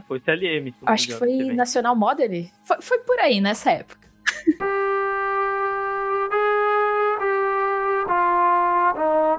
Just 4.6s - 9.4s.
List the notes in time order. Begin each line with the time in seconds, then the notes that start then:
4.60 G4
6.30 G#4
7.19 G4
8.07 F4
8.95 D#4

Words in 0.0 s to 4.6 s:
Foi CLM. Acho que foi evento. Nacional Model. Foi, foi por aí, nessa época.